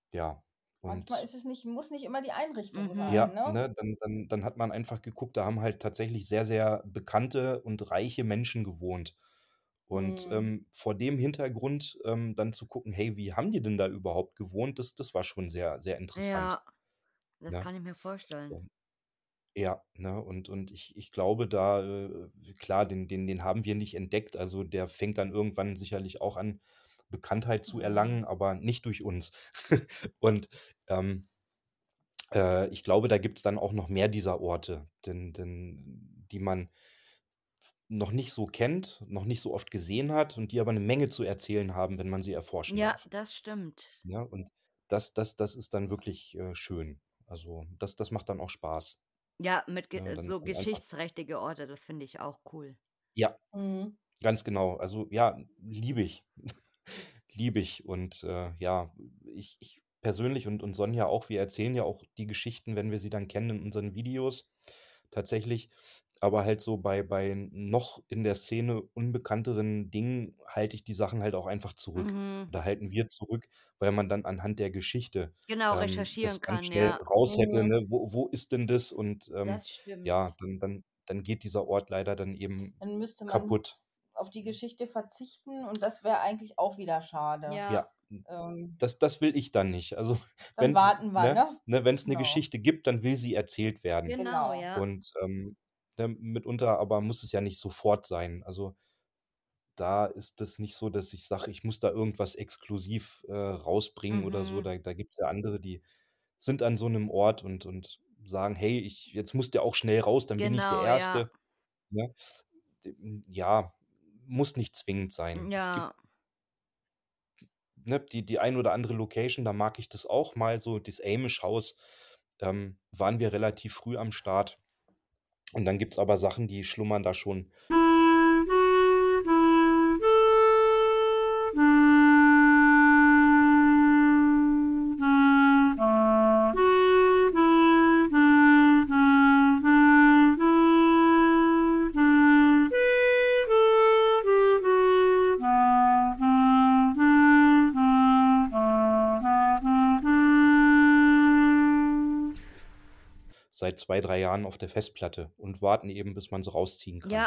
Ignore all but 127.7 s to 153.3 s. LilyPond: \new Staff \with { instrumentName = "clarinet" } { \time 4/4 \tempo 4 = 78 e'4 fis'4 e'4 a'4~ | a'4 d'2.~ | d'4. cis'4 a4 fis'8~ | fis'8 e'4 d'4 cis'4 d'8~ |
d'8 e'2 d'4 b'8~ | b'8 a'4 g'8 fis'4 b4 | c'4 d'4 c'4 a4 | b8 c'8 d'2. | }